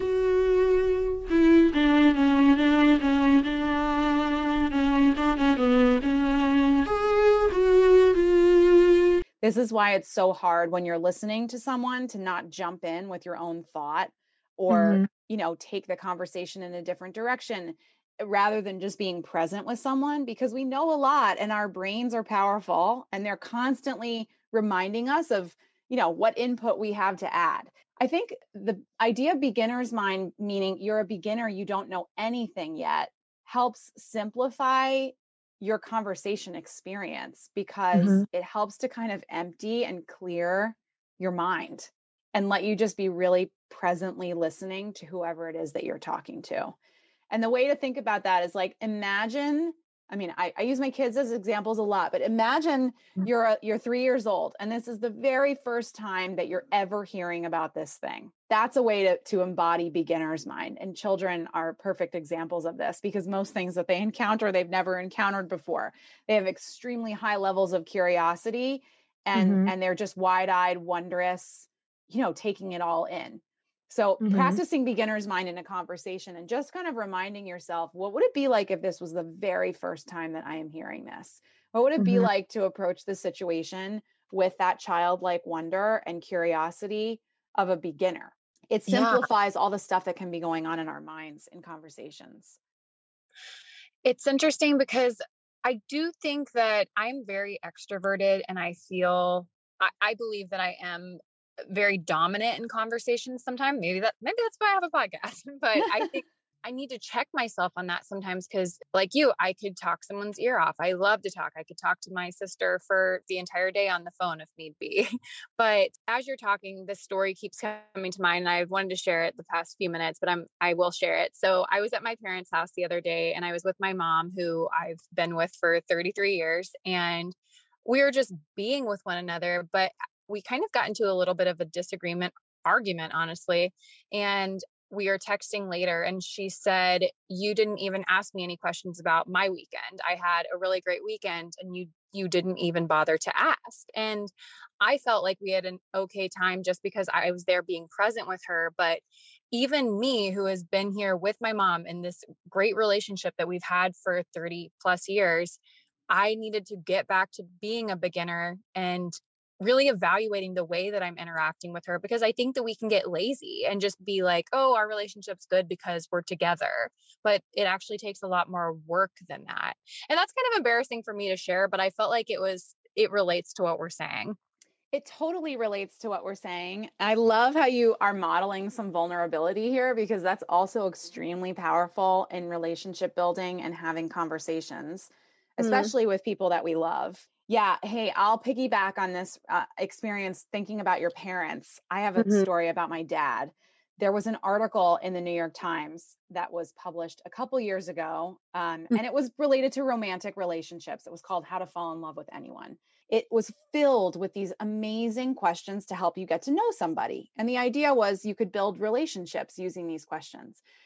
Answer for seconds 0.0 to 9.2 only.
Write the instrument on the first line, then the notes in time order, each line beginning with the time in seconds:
viola
0.00 F#4
1.30 E4
1.74 D4
2.14 C#4
2.56 D4
3.00 C#4
3.43 D4
4.71 C#4
5.16 D4
5.37 C#4
5.56 B3
6.02 C#4
6.86 G#4
7.51 F#4
8.14 F4